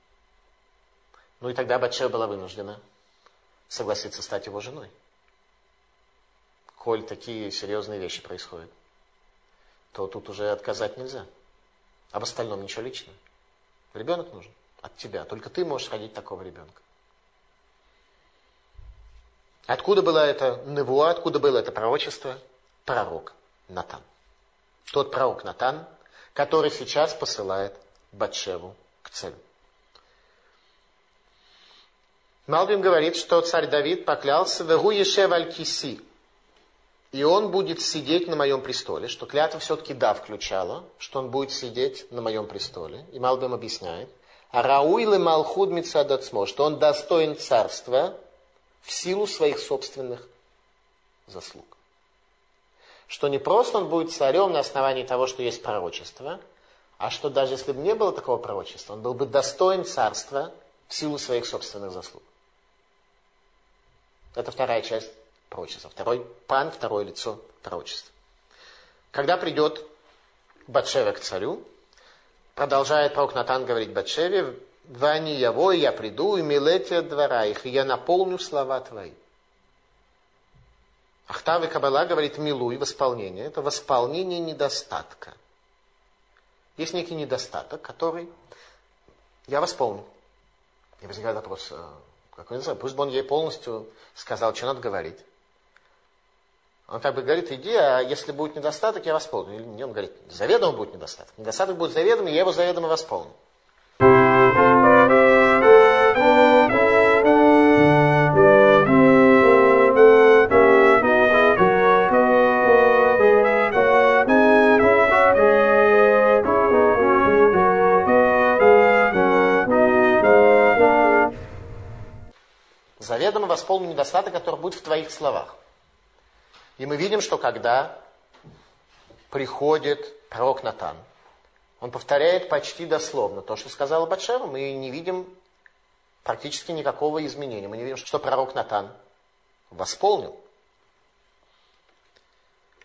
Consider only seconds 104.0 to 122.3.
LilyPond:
<<
  \new Staff \with { instrumentName = "trumpet" } { \time 4/4 \tempo 4 = 111 c''4. d''8 e''4 fis''4 | g''4 e''4 fis''2 | d''4 e''2 fis''4 | e''4 dis''4 cis''4 dis''4~ |
dis''4. e''8 fis''4 gis''4 | e''4 dis''2 cis''4~ | cis''2 dis''4 f''4 | fis''4 dis''4 f''2 | }
  \new Staff \with { instrumentName = "horn" } { \time 4/4 g'4 a'8 b'8 c''2 | b'4 a'2. | b'4 g'2 a'4 | g'4 fis'8 gis'8 ais'4 b'4~ |
b'2 cis''4 gis'4~ | gis'8 cis''4. c''4 gis'4 | fis'8 gis'8 ais'4 b'2 | ais'4 fis'4 c''4 ais'8 gis'8 | }
  \new Staff \with { instrumentName = "trombone" } { \time 4/4 e'4 f'4 g'4 a'4 | d'4 e'4 d'2~ | d'4 c'2. | cis'4 dis'8 e'8 fis'2~ |
fis'4 gis'4 fis'4 dis'4 | e'8 fis'8 gis'2 e'8 dis'8 | cis'4 fis'2 gis'4 | cis'4 dis'2 d'4 | }
  \new Staff \with { instrumentName = "tuba" } { \time 4/4 c4 c'2 a4 | b4 cis'4 d'4 d4 | g4 c'4 ais4 a4 | ais4 b4 fis4 b4 |
ais4 gis4 ais4 c'4 | cis'4 gis2 cis'8 b8 | ais8 gis8 fis4 b4 gis4 | fis4 b4 gis4 ais4 | }
>>